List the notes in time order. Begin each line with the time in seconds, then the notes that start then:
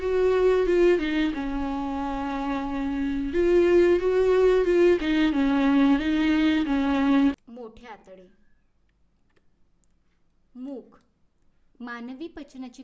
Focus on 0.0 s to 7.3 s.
0.00 F#4
0.66 F4
0.99 D#4
1.33 C#4
3.33 F4
3.99 F#4
4.65 F4
5.00 D#4
5.32 C#4
5.98 D#4
6.65 C#4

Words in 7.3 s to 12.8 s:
मोठे आतडे. मूख मानवी पचनाची